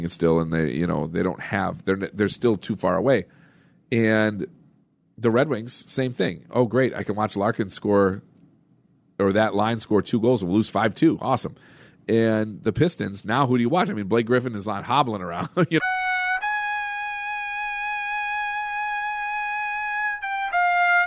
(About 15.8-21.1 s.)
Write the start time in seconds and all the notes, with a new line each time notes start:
15.80 F#5
16.41 G#5
20.21 G5
20.52 F5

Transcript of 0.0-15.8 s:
and still and they you know they don't have they're they're still too far away. And the red wings same thing. Oh great i can watch larkin score or that line score two goals and we'll lose 5-2 awesome. And the pistons now who do you watch? I mean blake griffin is not hobbling around. You